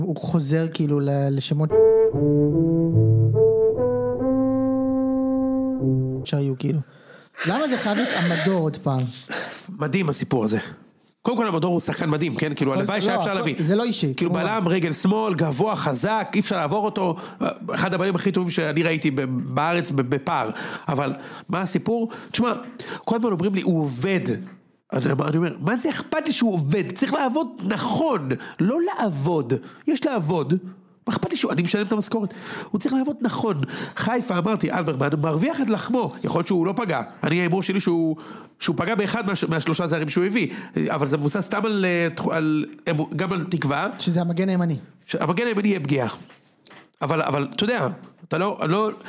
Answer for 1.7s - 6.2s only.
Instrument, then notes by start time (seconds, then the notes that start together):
tuba
1.70 A3
2.13 D3
2.52 E3
2.92 A2
3.33 A3
3.76 B3
4.18 C4
5.80 C3